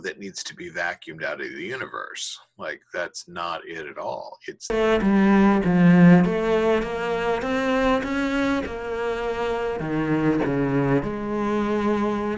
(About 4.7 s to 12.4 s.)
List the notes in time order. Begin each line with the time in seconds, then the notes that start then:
4.70 A3
5.01 G3
5.64 F3
6.24 A3
6.82 A#3
7.41 C4
8.03 C#4
8.65 A#3
9.79 D#3
10.45 C#3
11.02 G#3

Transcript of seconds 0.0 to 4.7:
that needs to be vacuumed out of the universe. Like that's not it at all. It's